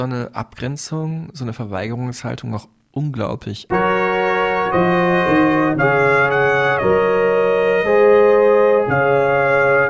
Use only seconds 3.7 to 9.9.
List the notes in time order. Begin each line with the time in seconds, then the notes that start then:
3.70 F#3 F#4 A#4 C#5
4.71 F3 C5 D#5
5.26 D#3
5.75 C#3 G#4 C#5 F5
6.30 F#5
6.77 F#3 A#4 D#5
7.82 G#3 G#4 C5
8.87 C#3 C#5 F5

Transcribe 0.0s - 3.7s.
eine Abgrenzung, so eine Verweigerungshaltung auch unglaublich